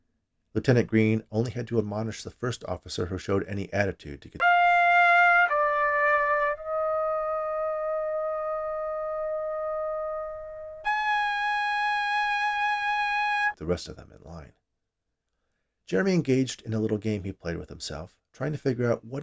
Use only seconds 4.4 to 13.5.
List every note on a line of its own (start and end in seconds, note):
4.40 5.47 F5
5.49 6.56 D5
6.56 10.84 D#5
10.84 13.52 G#5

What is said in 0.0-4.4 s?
Lieutenant Green only had to admonish the first officer who showed any attitude to get